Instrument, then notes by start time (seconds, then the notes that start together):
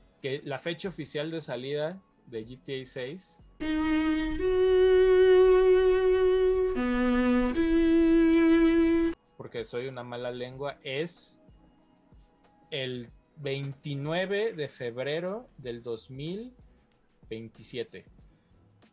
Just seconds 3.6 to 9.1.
viola
3.61 D#4
4.39 F#4
6.75 B3
7.55 E4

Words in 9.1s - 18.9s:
porque soy una mala lengua, es el 29 de febrero del 2027.